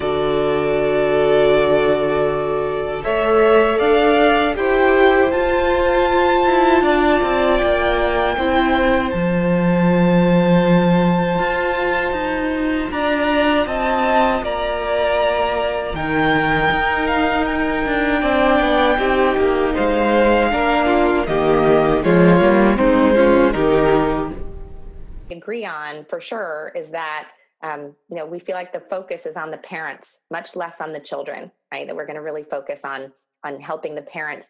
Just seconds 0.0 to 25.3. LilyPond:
<<
  \new Staff \with { instrumentName = "violin" } { \time 4/4 \tempo 4 = 79 d''1 | e''4 f''4 g''4 a''4~ | a''2 g''2 | a''1~ |
a''4 ais''4 a''4 ais''4~ | ais''4 g''4. f''8 g''4~ | g''2 f''2 | dis''4 cis''4 c''4 ais'4 | }
  \new Staff \with { instrumentName = "violin" } { \time 4/4 a'1 | cis''4 d''4 c''2~ | c''4 d''2 c''4~ | c''1~ |
c''4 d''4 dis''4 d''4~ | d''4 ais'2. | d''4 g'4 c''4 ais'8 f'8 | g'4 f'4 dis'8 f'8 g'4 | }
  \new Staff \with { instrumentName = "viola" } { \time 4/4 fis'1 | a'2 g'4 f'4~ | f'2. e'4 | f'1~ |
f'1~ | f'4 dis'2. | d'4 dis'2 d'4 | ais4 gis8 ais8 c'8 cis'8 dis'4 | }
  \new Staff \with { instrumentName = "cello" } { \time 4/4 d1 | a4 d'4 e'4 f'4~ | f'8 e'8 d'8 c'8 ais4 c'4 | f2. f'4 |
dis'4 d'4 c'4 ais4~ | ais4 dis4 dis'4. d'8 | c'8 b8 c'8 ais8 gis4 ais4 | dis4 f8 g8 gis4 dis4 | }
>>